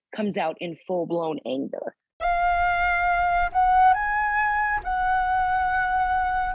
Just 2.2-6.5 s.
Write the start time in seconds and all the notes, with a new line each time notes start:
2.20 F5
3.52 F#5
3.93 G#5
4.83 F#5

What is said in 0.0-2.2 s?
comes out in full blown anger.